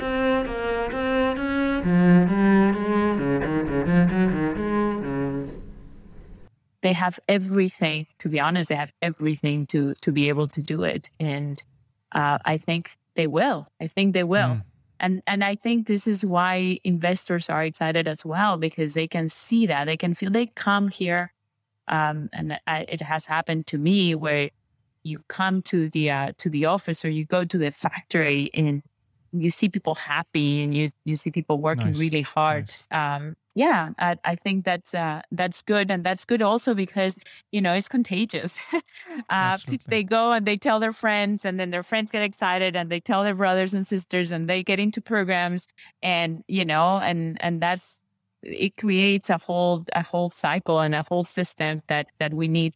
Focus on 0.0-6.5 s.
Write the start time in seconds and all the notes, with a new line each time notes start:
0.00 C4
0.45 A#3
0.91 C4
1.36 C#4
1.83 F3
2.27 G3
2.73 G#3
3.18 C#3
3.44 D#3
3.68 C#3
3.86 F3
4.10 F#3
4.32 D#3
4.56 G#3
5.02 C#3